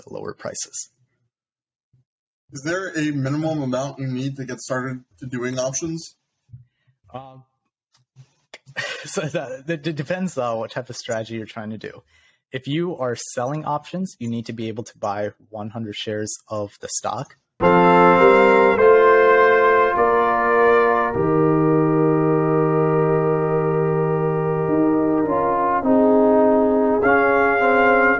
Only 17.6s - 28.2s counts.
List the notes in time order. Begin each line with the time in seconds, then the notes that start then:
17.60 F3 C4 A4 F5
18.18 G3 A#4
18.75 A3 F4 C5
19.96 A#3 A#4 D5
21.12 D#3 G4 D#5
24.68 D#4
25.23 C#4 F4
25.82 C4 D#4 G#4
27.01 C#4 F5
27.59 C4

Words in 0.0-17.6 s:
at lower prices. Is there a minimum amount you need to get started to doing options? Um, so that, it depends though what type of strategy you're trying to do. If you are selling options, you need to be able to buy 100 shares of the stock.